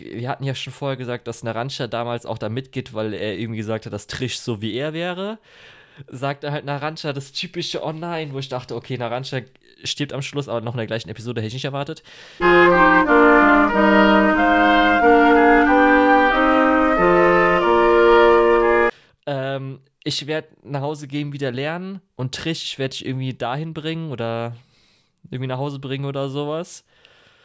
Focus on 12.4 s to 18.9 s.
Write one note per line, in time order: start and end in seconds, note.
12.40 13.06 F3
12.40 12.72 F4
12.40 12.70 G#4
12.40 13.05 C5
12.70 13.05 D#4
12.70 13.02 G4
13.05 13.40 A#3
13.05 13.70 D4
13.05 13.68 F4
13.05 13.70 D5
13.40 13.73 G#3
13.68 14.32 G3
13.68 15.00 D#4
13.68 14.33 A#4
13.68 14.36 D#5
14.32 14.97 G#3
14.32 15.02 C5
14.32 15.66 F5
15.00 15.66 A#3
15.00 16.30 D4
15.00 15.34 A#4
15.34 15.65 G#4
15.65 16.32 B3
15.65 16.95 G4
15.65 16.31 G5
16.31 16.97 C4
16.31 16.96 D#4
16.31 17.60 D#5
16.96 17.63 F3
16.96 18.90 F4
16.96 17.61 A4
17.60 18.90 A#3
17.60 18.59 A#4
17.60 18.90 D5
18.61 18.90 G#4